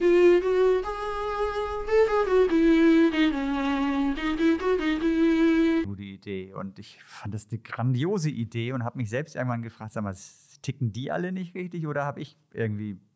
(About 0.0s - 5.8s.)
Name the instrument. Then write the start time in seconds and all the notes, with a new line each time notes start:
viola
0.00 F4
0.41 F#4
0.83 G#4
1.87 A4
2.07 G#4
2.27 F#4
2.50 E4
3.12 D#4
3.31 C#4
4.16 D#4
4.38 E4
4.59 F#4
4.79 D#4
5.01 E4